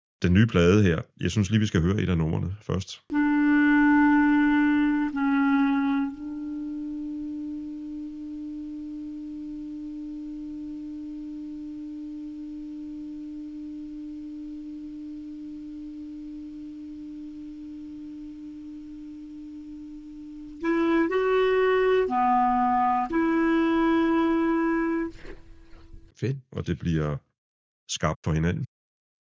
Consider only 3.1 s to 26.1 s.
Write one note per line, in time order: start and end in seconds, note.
3.10 5.10 D4
5.12 6.11 C#4
6.11 20.60 D4
20.60 21.09 E4
21.09 22.08 F#4
22.08 23.08 B3
23.10 25.10 E4